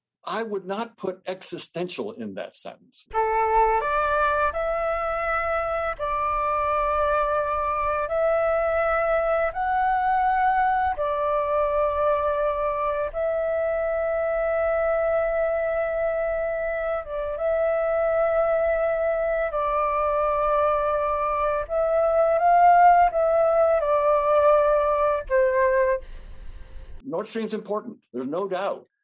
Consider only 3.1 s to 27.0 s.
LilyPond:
\new Staff \with { instrumentName = "flute" } { \time 4/4 \tempo 4 = 84 a'4 d''4 e''2 | d''2. e''4~ | e''4 fis''2 d''4~ | d''2 e''2~ |
e''2.~ e''8 d''8 | e''2. d''4~ | d''2 e''4 f''4 | e''4 d''2 c''4 | }